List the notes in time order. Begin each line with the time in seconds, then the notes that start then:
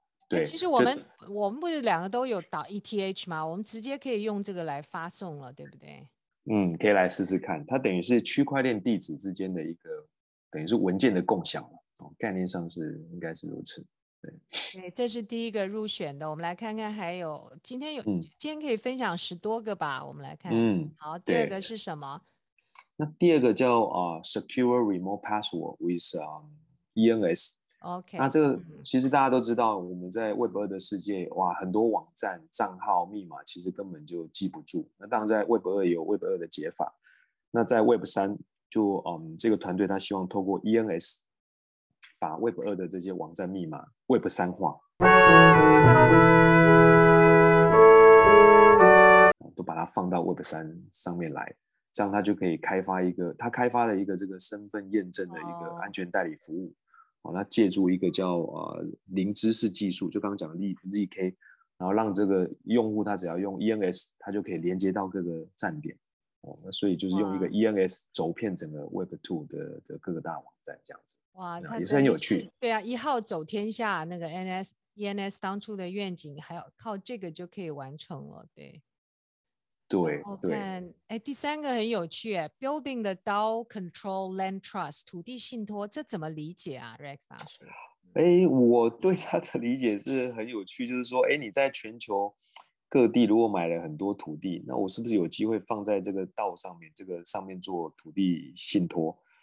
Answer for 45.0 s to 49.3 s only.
45.00 F#3 F#4 A4 C#5
45.26 E3
45.53 D#3 B4
45.83 B2 E4
45.95 D#4
46.07 E3 E4
46.63 G#4
47.69 A3 A4 C#5
48.24 G#3
48.78 F#3 F#4 D5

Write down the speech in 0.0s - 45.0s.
对，其实我们我们不是两个都有导 ETH 吗？我们直接可以用这个来发送了，对不对？嗯，可以来试试看。它等于是区块链地址之间的一个，等于是文件的共享哦，概念上是应该是如此。对，对，这是第一个入选的。我们来看看，还有今天有，嗯、今天可以分享十多个吧？我们来看，嗯，好，第二个是什么？那第二个叫啊、uh, Secure Remote Password with、um, ENS。OK，那这个其实大家都知道，我们在 Web 二的世界，哇，很多网站账号密码其实根本就记不住。那当然在 Web 二有 Web 二的解法。那在 Web 三 就嗯，这个团队他希望透过 ENS 把 Web 二的这些网站密码 Web 三化，